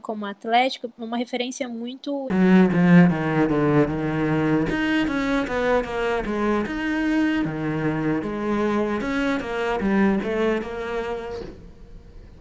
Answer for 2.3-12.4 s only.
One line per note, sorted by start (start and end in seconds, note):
2.30 2.69 F#3
2.73 3.10 F3
3.10 3.49 D#3
3.49 3.87 D3
3.87 4.66 D#3
4.70 5.07 D#4
5.07 5.47 C#4
5.47 5.84 B3
5.84 6.23 A#3
6.25 6.65 G#3
6.66 7.45 D#4
7.45 8.22 D#3
8.22 9.00 G#3
9.00 9.40 C#4
9.40 9.79 A#3
9.80 10.19 G3
10.23 10.61 A3
10.61 11.40 A#3